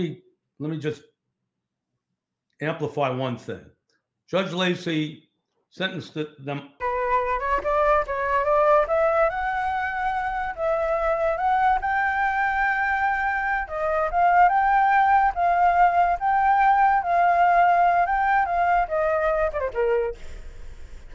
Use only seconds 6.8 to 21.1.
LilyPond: \new Staff \with { instrumentName = "flute" } { \time 4/4 \tempo 4 = 144 b'4. cis''8 d''4 cis''4 | d''4 e''4 fis''2~ | fis''4 e''2 fis''4 | g''1~ |
g''8 dis''4 f''4 g''4.~ | g''8 f''2 g''4.~ | g''8 f''2~ f''8 g''4 | f''4 dis''4. d''16 c''16 ais'4 | }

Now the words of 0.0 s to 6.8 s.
me let me just amplify one thing. Judge Lacey sentenced them,